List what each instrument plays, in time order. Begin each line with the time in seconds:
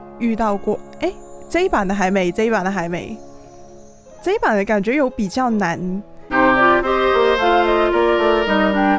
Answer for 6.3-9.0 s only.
6.30 bassoon C3, clarinet D#4, oboe G4, flute C5
6.55 clarinet F4, flute D5
6.81 bassoon C4, clarinet G4, oboe C5, flute D#5
7.13 bassoon A#3
7.37 bassoon A3, clarinet F4, flute F5
7.65 flute D#5
7.91 bassoon A#3, oboe A#4, flute D5
8.17 bassoon A3
8.46 bassoon G3, clarinet D#4, flute D#5
8.72 clarinet D4, flute G5